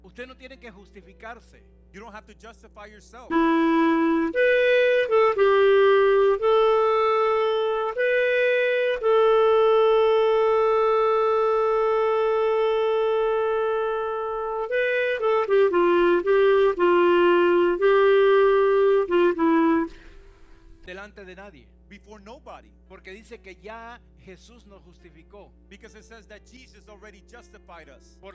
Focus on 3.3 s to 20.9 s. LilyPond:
\new Staff \with { instrumentName = "clarinet" } { \time 4/4 \tempo 4 = 116 e'2 b'4. a'8 | g'2 a'2~ | a'4 b'2 a'4~ | a'1~ |
a'1~ | a'2 b'4 a'8 g'8 | f'4 g'4 f'2 | g'2~ g'8 f'8 e'4 | }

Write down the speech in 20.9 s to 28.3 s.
delante de nadie. before nobody. Porque dice que ya Jesús nos justificó Because it says that Jesus already justified us por